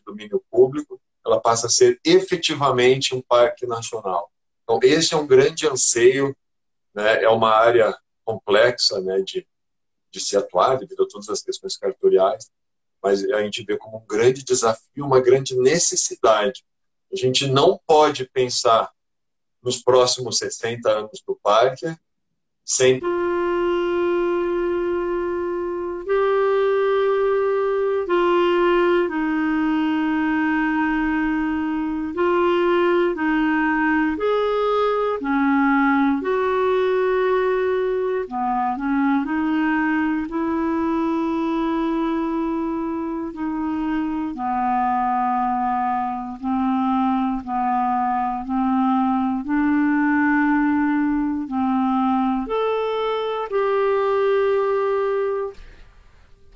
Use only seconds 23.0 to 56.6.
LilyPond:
\new Staff \with { instrumentName = "clarinet" } { \time 4/4 \tempo 4 = 59 f'2. g'4~ | g'4 f'4 dis'2~ | dis'4 f'4 dis'4 gis'4 | cis'4 fis'2 b8 cis'8 |
dis'4 e'2. | dis'4 b2 c'4 | b4 c'4 d'2 | c'4 a'4 g'2 | }